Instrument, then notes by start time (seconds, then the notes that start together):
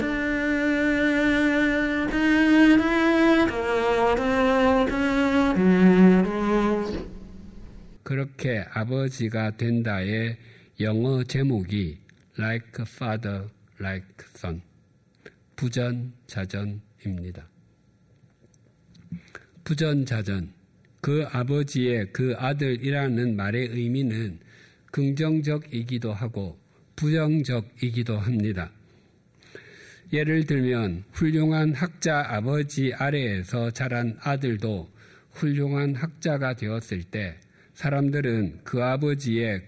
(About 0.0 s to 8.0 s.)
cello
0.00 D4
2.11 D#4
2.79 E4
3.49 A#3
4.17 C4
4.89 C#4
5.55 F#3
6.24 G#3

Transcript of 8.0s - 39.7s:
그렇게 아버지가 된다의 영어 제목이 Like Father, Like Son 부전자전입니다. 부전자전 그 아버지의 그 아들이라는 말의 의미는 긍정적이기도 하고 부정적이기도 합니다. 예를 들면 훌륭한 학자 아버지 아래에서 자란 아들도 훌륭한 학자가 되었을 때 사람들은 그 아버지의